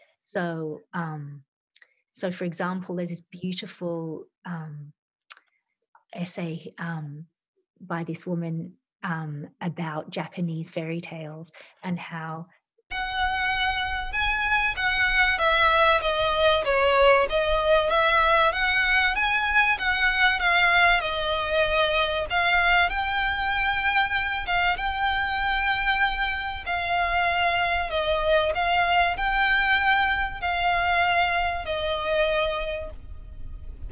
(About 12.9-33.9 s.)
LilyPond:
\new Staff \with { instrumentName = "violin" } { \time 4/4 \tempo 4 = 96 fis''2 gis''4 fis''4 | e''4 dis''4 cis''4 dis''4 | e''4 fis''4 gis''4 fis''4 | f''4 dis''2 f''4 |
g''2~ g''8 f''8 g''4~ | g''2 f''2 | dis''4 f''4 g''2 | f''2 dis''2 | }